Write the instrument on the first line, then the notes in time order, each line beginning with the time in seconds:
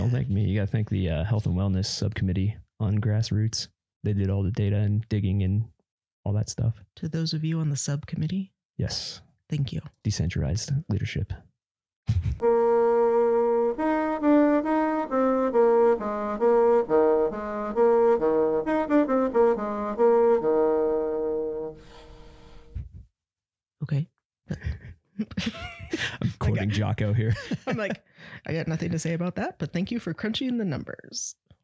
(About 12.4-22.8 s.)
bassoon
12.40 A#3
13.77 D#4
14.21 D4
14.63 D#4
15.10 C4
15.52 A#3
15.99 G#3
16.38 A#3
16.88 D#3
17.30 G#3
17.74 A#3
18.18 D#3
18.65 D#4
18.88 D4
19.07 C4
19.33 A#3
19.56 G#3
19.96 A#3
20.40 D#3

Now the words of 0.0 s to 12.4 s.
don't thank me. You got to thank the uh, health and wellness subcommittee on grassroots. They did all the data and digging and all that stuff. to those of you on the subcommittee, Yes. thank you. Decentralized leadership.